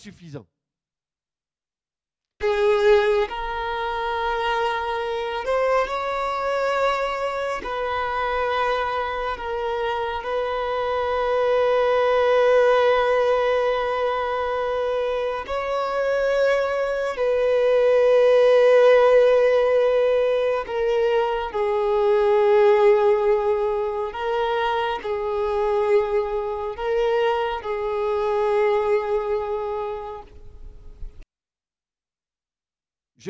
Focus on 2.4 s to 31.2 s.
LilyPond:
\new Staff \with { instrumentName = "violin" } { \time 4/4 \tempo 4 = 69 gis'4 ais'2~ ais'8 c''8 | cis''2 b'2 | ais'4 b'2.~ | b'2. cis''4~ |
cis''4 b'2.~ | b'4 ais'4 gis'2~ | gis'4 ais'4 gis'2 | ais'4 gis'2. | }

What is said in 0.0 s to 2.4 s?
suffisant.